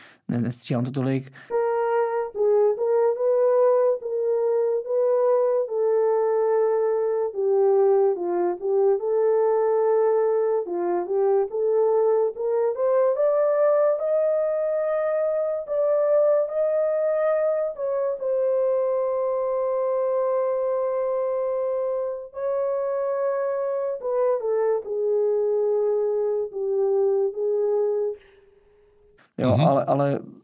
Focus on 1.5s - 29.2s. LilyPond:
\new Staff \with { instrumentName = "horn" } { \time 4/4 \tempo 4 = 72 ais'4 gis'8 ais'8 b'4 ais'4 | b'4 a'2 g'4 | f'8 g'8 a'2 f'8 g'8 | a'4 ais'8 c''8 d''4 dis''4~ |
dis''4 d''4 dis''4. cis''8 | c''1~ | c''4 cis''2 b'8 a'8 | gis'2 g'4 gis'4 | }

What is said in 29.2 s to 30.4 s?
jo, mm-hmm. ale, ale